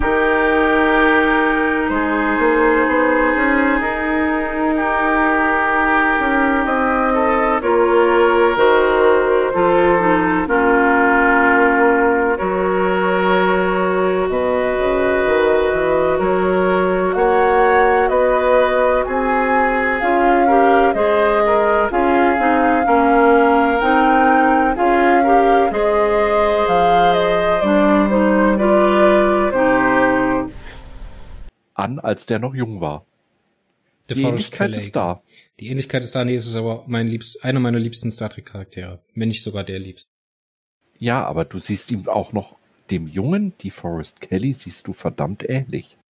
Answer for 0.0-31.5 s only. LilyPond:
<<
  \new Staff \with { instrumentName = "flute" } { \time 4/4 \tempo 4 = 63 ais'2 c''2 | ais'2. dis''4 | cis''4 c''2 ais'4~ | ais'4 cis''2 dis''4~ |
dis''4 cis''4 fis''4 dis''4 | gis''4 f''4 dis''4 f''4~ | f''4 g''4 f''4 dis''4 | f''8 dis''8 d''8 c''8 d''4 c''4 | }
  \new Staff \with { instrumentName = "oboe" } { \time 4/4 g'2 gis'2~ | gis'4 g'2~ g'8 a'8 | ais'2 a'4 f'4~ | f'4 ais'2 b'4~ |
b'4 ais'4 cis''4 b'4 | gis'4. ais'8 c''8 ais'8 gis'4 | ais'2 gis'8 ais'8 c''4~ | c''2 b'4 g'4 | }
  \new Staff \with { instrumentName = "clarinet" } { \time 4/4 dis'1~ | dis'1 | f'4 fis'4 f'8 dis'8 cis'4~ | cis'4 fis'2.~ |
fis'1~ | fis'4 f'8 g'8 gis'4 f'8 dis'8 | cis'4 dis'4 f'8 g'8 gis'4~ | gis'4 d'8 dis'8 f'4 dis'4 | }
  \new Staff \with { instrumentName = "bassoon" } { \time 4/4 dis2 gis8 ais8 b8 cis'8 | dis'2~ dis'8 cis'8 c'4 | ais4 dis4 f4 ais4~ | ais4 fis2 b,8 cis8 |
dis8 e8 fis4 ais4 b4 | c'4 cis'4 gis4 cis'8 c'8 | ais4 c'4 cis'4 gis4 | f4 g2 c4 | }
>>